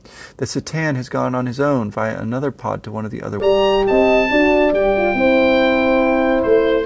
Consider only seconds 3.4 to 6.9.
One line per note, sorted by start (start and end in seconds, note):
3.40 3.83 G3
3.40 4.27 G4
3.40 3.84 D5
3.40 3.85 A#5
3.86 4.30 C4
3.86 4.30 D#5
3.86 4.73 A5
4.30 4.72 D4
4.30 4.73 F#4
4.30 5.17 D5
4.72 5.14 G3
4.72 4.95 G4
4.72 6.42 G5
4.97 5.14 F4
5.14 6.44 C4
5.14 6.86 E4
5.14 6.86 C5
6.42 6.86 A3
6.42 6.85 C5